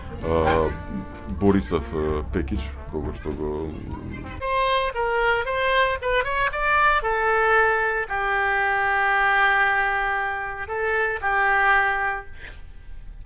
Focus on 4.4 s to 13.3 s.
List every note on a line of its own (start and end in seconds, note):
4.40 4.92 C5
4.94 5.45 A#4
5.45 5.97 C5
6.01 6.24 B4
6.24 6.50 C#5
6.52 7.02 D5
7.02 8.06 A4
8.08 10.67 G4
10.67 11.19 A4
11.21 12.25 G4